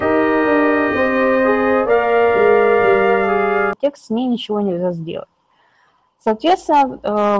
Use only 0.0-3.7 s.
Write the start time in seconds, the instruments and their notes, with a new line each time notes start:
0.00 tuba D#4, trombone G4, horn A#4, trumpet D#5
0.45 tuba D4
0.93 tuba C4, horn C5
1.44 trombone G#4
1.85 tuba A#3, trombone A#4, horn D5, trumpet F5
2.35 tuba G#3
2.82 tuba G3
3.27 trombone G#4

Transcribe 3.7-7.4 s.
текст, с ней ничего нельзя сделать. Соответственно,